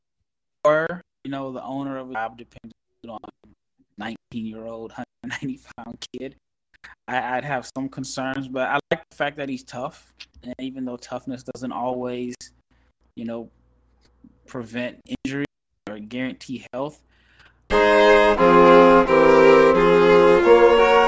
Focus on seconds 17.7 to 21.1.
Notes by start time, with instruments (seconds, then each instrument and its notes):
17.70 bassoon G#3, trombone D#4, violin G#4 C5
18.37 bassoon F3, violin C4 G#4, trombone F4
19.05 bassoon E3, trombone C4, violin G4 A#4
19.73 bassoon F3, violin F4 G#4
20.43 bassoon A#3, trombone A#3, violin C#5
20.77 trombone F#4, violin A#4